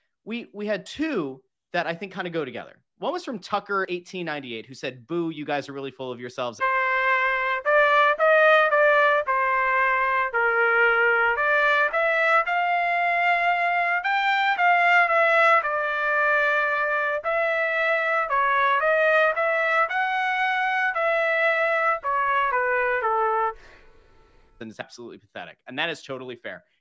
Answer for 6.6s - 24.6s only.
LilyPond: \new Staff \with { instrumentName = "trumpet" } { \time 4/4 \tempo 4 = 113 c''2 d''4 dis''4 | d''4 c''2 ais'4~ | ais'4 d''4 e''4 f''4~ | f''2 g''4 f''4 |
e''4 d''2. | e''2 cis''4 dis''4 | e''4 fis''2 e''4~ | e''4 cis''4 b'4 a'4 | }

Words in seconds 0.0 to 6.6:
we we had two that I think kind of go together. One was from Tucker 1898 who said, "Boo, you guys are really full of yourselves